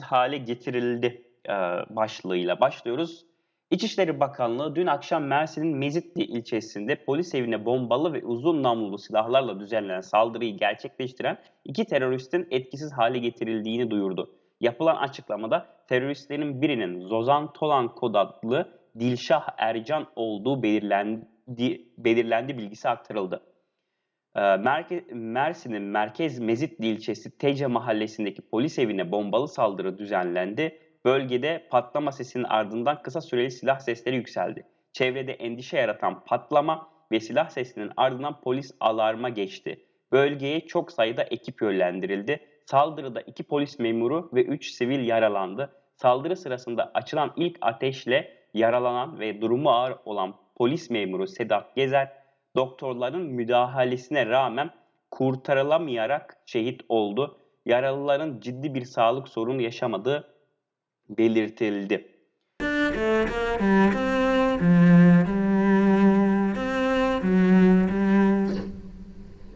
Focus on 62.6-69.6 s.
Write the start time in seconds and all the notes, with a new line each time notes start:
62.60 D4
62.94 A3
63.28 A#3
63.59 G3
63.93 C4
64.60 F3
65.25 G3
66.55 C4
67.22 F#3
67.89 G3